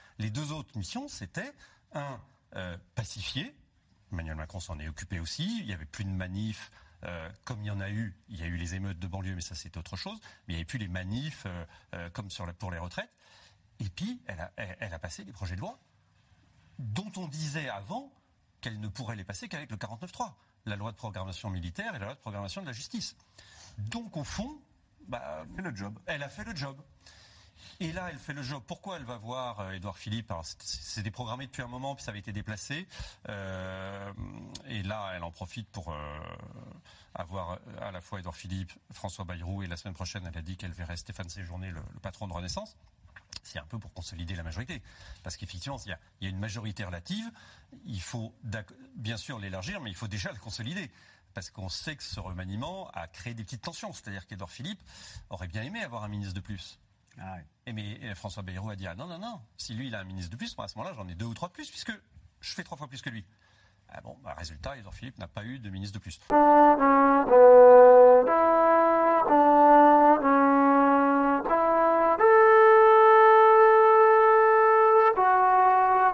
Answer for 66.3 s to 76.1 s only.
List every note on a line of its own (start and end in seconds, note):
66.30 66.77 D4
66.77 67.27 C#4
67.28 68.26 B3
68.26 69.25 E4
69.28 70.20 D4
70.20 71.43 C#4
71.49 72.18 E4
72.18 75.13 A4
75.16 76.14 F#4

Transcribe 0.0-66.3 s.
Les deux autres missions, c'était un, euh, pacifier. Emmanuel Macron s'en est occupé aussi. Il n'y avait plus de manifs. Euh, comme il y en a eu, il y a eu les émeutes de banlieue, mais ça c'est autre chose. Mais il n'y avait plus les manifs euh, comme sur pour les retraites. Et puis, elle a, elle a passé des projets de loi dont on disait avant qu'elle ne pourrait les passer qu'avec le 49.3, la loi de programmation militaire et la loi de programmation de la justice. Donc, au fond, bah, fait le job. elle a fait le job. Et là, elle fait le job. Pourquoi elle va voir euh, Édouard Philippe Alors, c'est déprogrammé depuis un moment, puis ça avait été déplacé. Euh, et là, elle en profite pour euh, avoir à la fois Édouard Philippe, François Bayrou, et la semaine prochaine, elle a dit qu'elle verrait Stéphane Séjourné, le, patron de Renaissance c'est un peu pour consolider la majorité. Parce qu'effectivement, il, y, a une majorité relative. Il faut bien sûr l'élargir, mais il faut déjà le consolider. Parce qu'on sait que ce remaniement a créé des petites tensions. C'est-à-dire qu'Edouard Philippe aurait bien aimé avoir un ministre de plus. Ah et mais François Bayrou a dit ah non non non si lui il a un ministre de plus moi à ce moment-là j'en ai deux ou trois plus puisque je fais trois fois plus que lui. Ah bon, bah, résultat, Edouard Philippe n'a pas eu de ministre de plus.